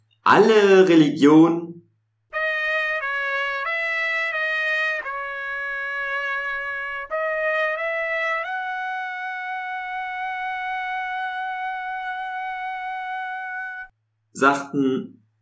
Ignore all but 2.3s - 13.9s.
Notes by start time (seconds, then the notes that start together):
2.32 D#5
3.01 C#5
3.65 E5
4.32 D#5
5.04 C#5
7.10 D#5
7.76 E5
8.44 F#5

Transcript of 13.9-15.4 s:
sagten,